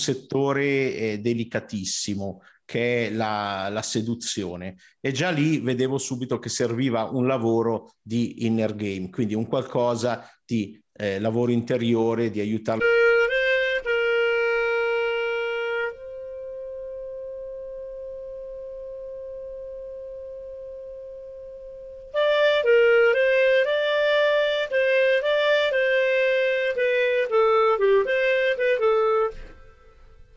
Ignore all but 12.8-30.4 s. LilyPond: \new Staff \with { instrumentName = "clarinet" } { \time 4/4 \tempo 4 = 116 ais'4 c''4 ais'2~ | ais'2 c''2~ | c''1~ | c''1~ |
c''2 d''4 ais'4 | c''4 d''2 c''4 | d''4 c''2 b'4 | a'4 g'8 c''4 b'8 a'4 | }